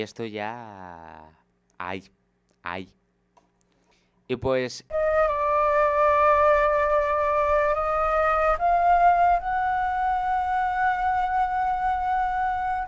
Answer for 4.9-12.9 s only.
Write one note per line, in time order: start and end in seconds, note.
4.90 5.28 D#5
5.28 7.74 D5
7.74 8.56 D#5
8.58 9.39 F5
9.39 12.88 F#5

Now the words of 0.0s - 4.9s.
esto ya... ¡Ay! ¡Ay! Y pues